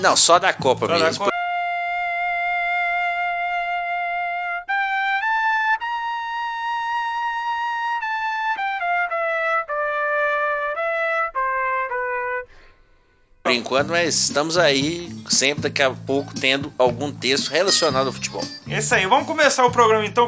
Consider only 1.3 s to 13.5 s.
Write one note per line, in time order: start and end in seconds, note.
1.30 4.63 F5
4.67 5.21 G5
5.21 5.77 A5
5.80 8.01 A#5
8.01 8.56 A5
8.57 8.80 G5
8.80 9.08 F5
9.09 9.65 E5
9.68 10.75 D5
10.75 11.31 E5
11.34 11.90 C5
11.90 12.45 B4